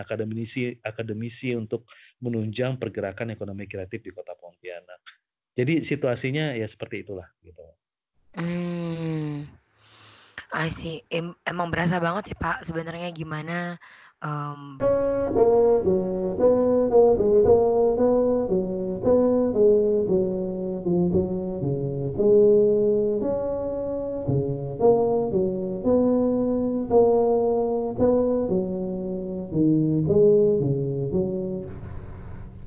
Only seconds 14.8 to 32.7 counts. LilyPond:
\new Staff \with { instrumentName = "tuba" } { \time 4/4 \tempo 4 = 114 cis'4 ais4 fis4 b4 | ais8 gis8 ais4 b4 fis4 | b4 gis4 fis4. f8 | fis4 cis4 gis2 |
cis'2 cis4 ais4 | fis4 b2 ais4~ | ais4 b4 fis2 | dis4 gis4 cis4 fis4 | }